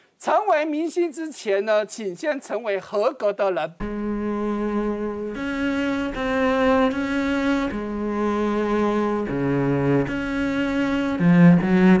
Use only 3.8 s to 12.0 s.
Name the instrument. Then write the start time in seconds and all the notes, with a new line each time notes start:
cello
3.80 G#3
5.35 C#4
6.14 C4
6.91 C#4
7.71 G#3
9.28 C#3
10.07 C#4
11.18 F3
11.62 F#3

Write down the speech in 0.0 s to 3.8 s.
成为明星之前呢，请先成为合格的人。